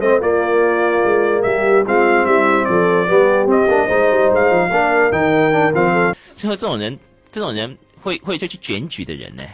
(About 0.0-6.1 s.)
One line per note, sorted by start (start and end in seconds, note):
0.00 0.20 A3
0.00 0.21 C4
0.00 0.20 C5
0.00 0.20 D#5
0.20 1.02 A#3
0.20 1.84 A#3
0.20 1.42 F4
0.20 1.42 D5
1.04 1.45 G#3
1.42 1.86 G3
1.42 1.86 G4
1.42 1.83 E5
1.86 2.25 G#3
1.86 3.07 C4
1.86 2.26 F4
1.86 2.25 F5
2.25 2.66 G3
2.25 2.67 E4
2.25 2.65 E5
2.65 3.09 F3
2.65 3.07 A4
2.65 3.46 D5
3.07 3.46 G3
3.07 3.46 B3
3.07 3.85 G4
3.46 3.66 C4
3.46 3.67 C4
3.46 4.32 D#5
3.67 3.88 A#3
3.67 3.88 D4
3.85 4.10 G#3
3.85 4.70 D#4
3.85 4.67 C5
4.10 4.31 G3
4.31 4.50 G#3
4.31 5.12 F5
4.50 4.69 F3
4.69 5.10 A#3
4.69 5.11 D4
4.69 5.92 A#4
5.11 5.73 D#3
5.11 5.52 D#4
5.11 5.73 G5
5.52 5.72 D4
5.73 6.13 F3
5.73 6.13 C4
5.73 6.13 F5
5.92 6.13 A4